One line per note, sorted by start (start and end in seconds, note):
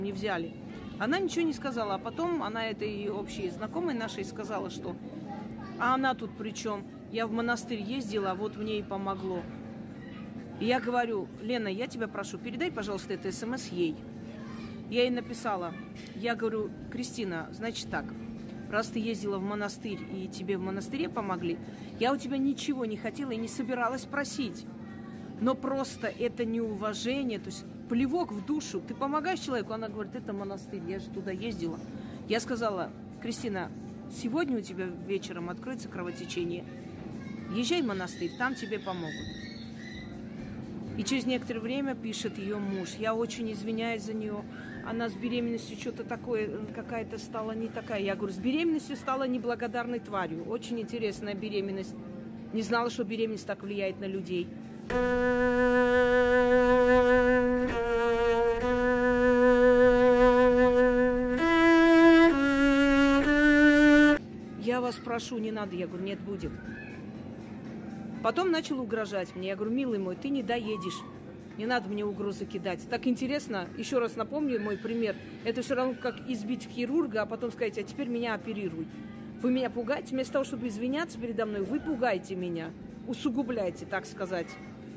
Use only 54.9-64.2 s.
54.90 57.67 B3
57.71 58.61 A#3
58.61 61.38 B3
61.38 62.30 E4
62.30 63.22 C#4
63.24 64.16 D4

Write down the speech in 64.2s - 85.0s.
Я вас прошу, не надо. Я говорю, нет, будет. Потом начал угрожать мне. Я говорю, милый мой, ты не доедешь. Не надо мне угрозы кидать. Так интересно, еще раз напомню мой пример. Это все равно как избить хирурга, а потом сказать, а теперь меня оперируй. Вы меня пугаете, вместо того, чтобы извиняться передо мной, вы пугаете меня. Усугубляете, так сказать.